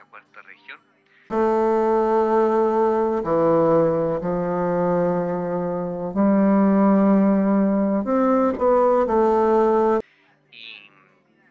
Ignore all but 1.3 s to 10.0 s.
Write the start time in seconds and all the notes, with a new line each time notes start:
1.30 A3
3.24 E3
4.20 F3
6.14 G3
8.04 C4
8.58 B3
9.06 A3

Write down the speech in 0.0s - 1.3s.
cuarta región